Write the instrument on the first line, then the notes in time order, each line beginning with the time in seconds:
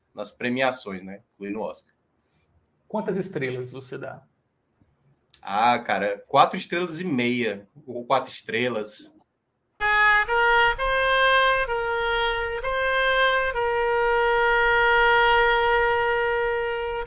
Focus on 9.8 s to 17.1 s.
oboe
9.80 G#4
10.27 A#4
10.78 C5
11.67 A#4
12.62 C5
13.54 A#4